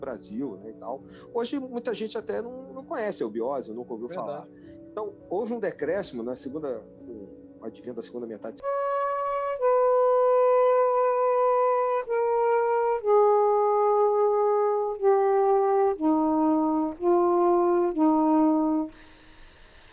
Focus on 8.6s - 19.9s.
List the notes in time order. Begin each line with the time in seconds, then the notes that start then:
8.60 C#5
9.58 B4
12.06 A#4
13.00 G#4
14.97 G4
15.95 D#4
16.97 F4
17.92 D#4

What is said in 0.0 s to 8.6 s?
Brasil, né, e tal. Hoje muita gente até não, não conhece a Biose, nunca ouviu Verdade. falar. Então, houve um decréscimo na segunda, advento da segunda metade do